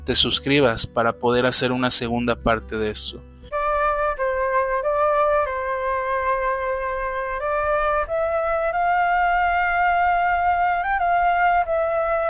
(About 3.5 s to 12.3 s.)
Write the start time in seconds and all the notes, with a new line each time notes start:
3.51 D5
4.17 C5
4.82 D5
5.46 C5
7.40 D5
8.07 E5
8.72 F5
10.83 G5
10.99 F5
11.65 E5